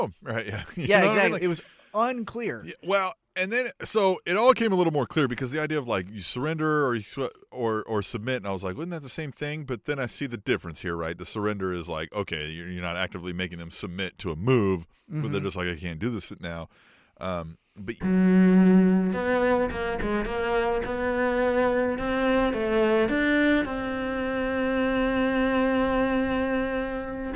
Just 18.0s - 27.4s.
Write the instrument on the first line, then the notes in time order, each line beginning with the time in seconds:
cello
18.03 F#3
19.13 B3
19.70 A#3
20.01 G#3
20.25 A#3
20.85 B3
21.98 C4
22.53 A3
23.08 D4
23.64 C4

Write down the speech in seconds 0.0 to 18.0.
him? Right. Yeah. You yeah, what I mean? exactly. Like, it was unclear. Yeah, well, and then so it all came a little more clear because the idea of like you surrender or you sw- or or submit, and I was like, wasn't that the same thing? But then I see the difference here, right? The surrender is like, okay, you're, you're not actively making them submit to a move, but they're just like, I can't do this now. Um, but